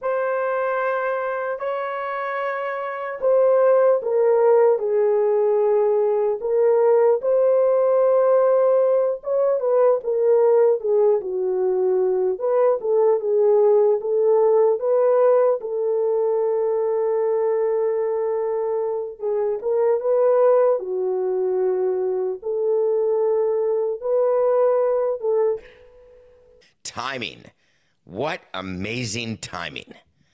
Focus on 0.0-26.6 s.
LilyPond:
\new Staff \with { instrumentName = "horn" } { \time 4/4 \tempo 4 = 75 c''2 cis''2 | c''4 ais'4 gis'2 | ais'4 c''2~ c''8 cis''8 | b'8 ais'4 gis'8 fis'4. b'8 |
a'8 gis'4 a'4 b'4 a'8~ | a'1 | gis'8 ais'8 b'4 fis'2 | a'2 b'4. a'8 | }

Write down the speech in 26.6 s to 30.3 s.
Timing. What amazing timing.